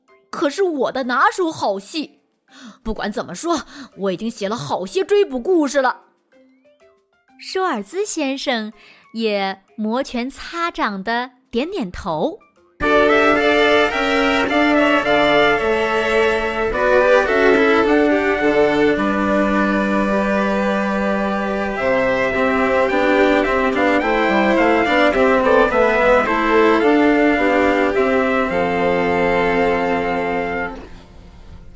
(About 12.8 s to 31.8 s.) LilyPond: <<
  \new Staff \with { instrumentName = "trumpet" } { \time 4/4 \tempo 4 = 107 d''8 e''8 f''4 g''4 f''8 e''8 | f''4 e''2 d''4 | e''4 fis''2 d''4~ | d''1 |
e''2 g''4 e''8 f''8 | g''4 f''4 e''8 d''8 e''4 | c''4 f''2 e''4 | f''1 | }
  \new Staff \with { instrumentName = "violin" } { \time 4/4 a'4 d''4 e''4 d''8 cis''8 | d''4 cis''2 b'4 | a'4. g'8 a'4 b'4~ | b'1 |
c''4 g'2. | c''4. d''8 g'8 a'8 b'4 | a'2 g'2 | a'1 | }
  \new Staff \with { instrumentName = "cello" } { \time 4/4 fis'8 g'8 a'4 ais'4 a'4~ | a'2. fis'8 g'8 | fis'8 e'8 d'2.~ | d'4 g'2.~ |
g'4 c'4 d'4 c'8 d'8 | e'4. d'8 c'4 b4 | e'4 d'2 c'4~ | c'1 | }
  \new Staff \with { instrumentName = "bassoon" } { \time 4/4 d'2 cis'4 d'4 | d4 a2 b4 | cis'4 d'4 d4 g4~ | g1 |
c4 c'4 b4 c'8 b8 | a8 g8 a8 b8 c'8 b8 a8 gis8 | a4 d'4 b4 c'4 | f1 | }
>>